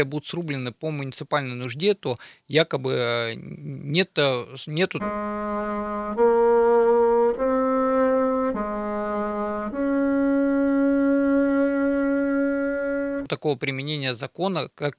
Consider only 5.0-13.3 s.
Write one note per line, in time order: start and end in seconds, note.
5.00 6.16 G#3
6.16 7.33 A#3
7.37 8.53 C4
8.53 9.71 G#3
9.71 13.24 C#4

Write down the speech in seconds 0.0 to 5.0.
будут срублены по муниципальной нужде, то якобы э, нет, нету